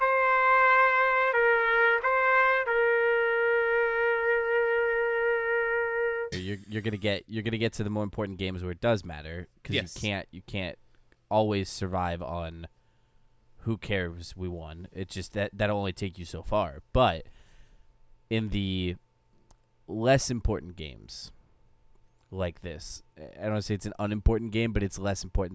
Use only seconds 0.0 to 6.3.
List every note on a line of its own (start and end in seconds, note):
0.00 1.33 C5
1.33 2.00 A#4
2.02 2.66 C5
2.66 6.32 A#4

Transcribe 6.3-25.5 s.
You're you're gonna get you're gonna get to the more important games where it does matter because yes. you can't you can't always survive on who cares we won. It's just that that'll only take you so far. But in the less important games like this, I don't want to say it's an unimportant game, but it's less important